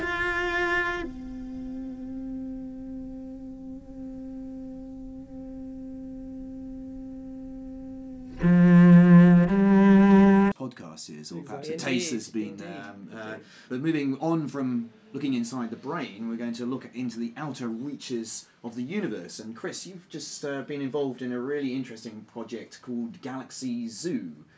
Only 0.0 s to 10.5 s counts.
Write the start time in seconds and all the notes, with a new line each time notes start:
0.00 F4
1.02 C4
8.42 F3
9.47 G3